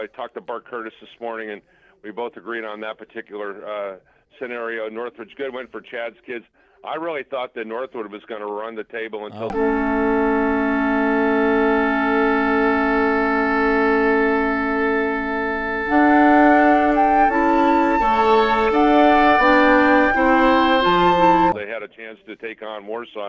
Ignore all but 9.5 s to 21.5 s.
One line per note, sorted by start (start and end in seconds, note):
9.50 15.85 A3
9.50 15.87 C#4
9.50 18.00 A4
9.50 15.87 E5
15.87 17.28 D4
15.87 16.93 F#5
16.95 17.30 G5
17.28 17.99 C#4
17.28 18.00 E4
17.28 18.71 A5
17.99 18.70 A3
17.99 19.41 A4
17.99 18.70 C#5
18.70 19.38 D4
18.70 20.14 D5
18.70 19.42 F#5
19.38 20.08 B3
19.38 20.12 D4
19.38 20.83 G5
20.13 20.85 C4
20.13 20.80 E4
20.13 21.52 C5
20.80 21.52 F3
20.80 21.15 F4
20.80 21.52 A5
21.16 21.51 E4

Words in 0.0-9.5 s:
I talked to Bart Curtis this morning, and we both agreed on that particular uh, scenario. Northridge good win for Chad's kids. I really thought that Northwood was going to run the table until oh.